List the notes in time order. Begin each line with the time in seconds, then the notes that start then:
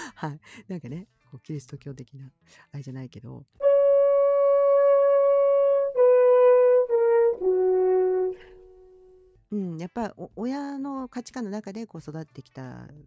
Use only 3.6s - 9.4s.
3.60 C#5
5.95 B4
6.89 A#4
7.41 F#4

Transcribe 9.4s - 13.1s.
うん、やっぱ親の価値観の中でこう育ってきた